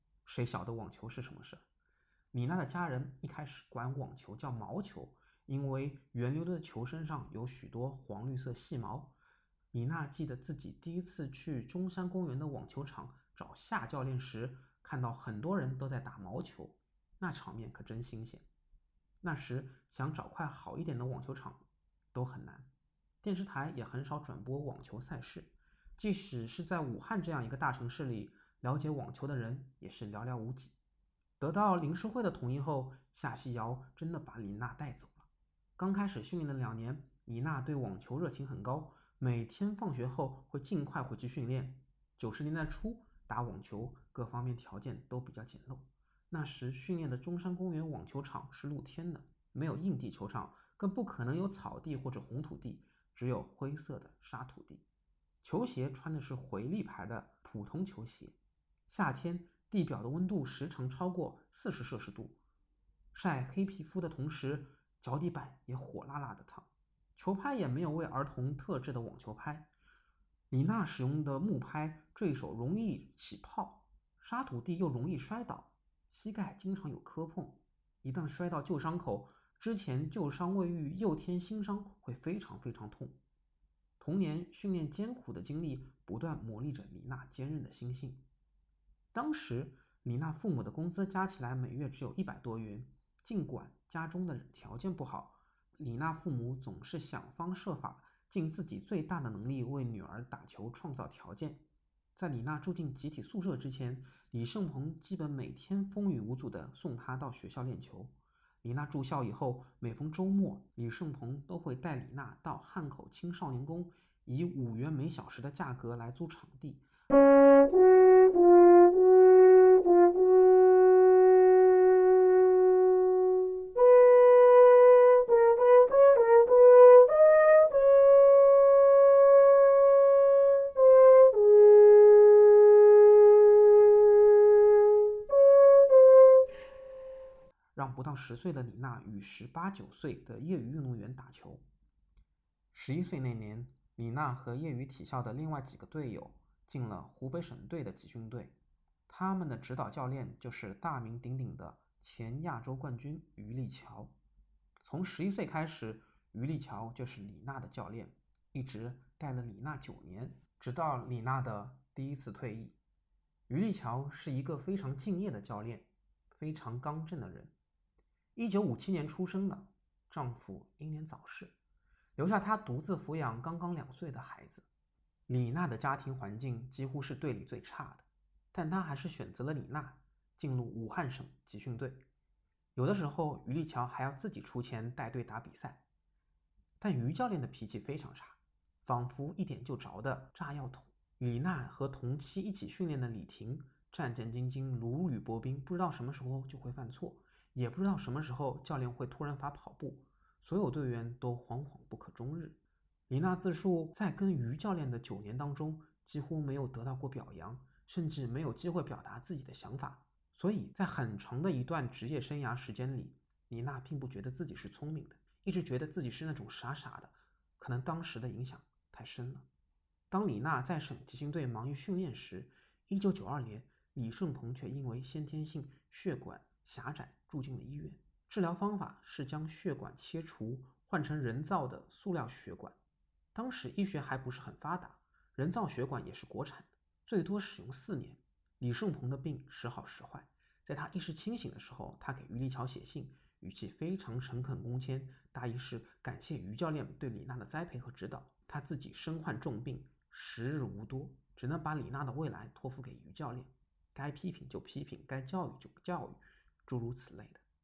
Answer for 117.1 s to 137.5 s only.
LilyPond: \new Staff \with { instrumentName = "horn" } { \time 4/4 \tempo 4 = 99 cis'4 fis'4 f'4 fis'4~ | fis'8 f'8 fis'2.~ | fis'2. b'4~ | b'4. ais'8 b'8 cis''8 ais'8 b'8~ |
b'8 dis''4 cis''2~ cis''8~ | cis''2~ cis''8 c''4 gis'8~ | gis'1~ | gis'2 cis''4 c''4 | }